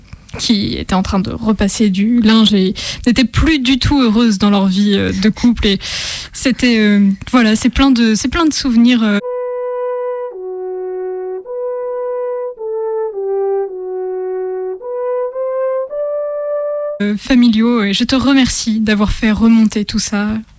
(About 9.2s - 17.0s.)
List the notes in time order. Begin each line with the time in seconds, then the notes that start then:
9.20 B4
10.31 F#4
11.44 B4
12.57 A4
13.12 G4
13.67 F#4
14.80 B4
15.32 C5
15.89 D5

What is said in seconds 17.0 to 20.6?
familiaux. Et je te remercie d'avoir fait remonter tout ça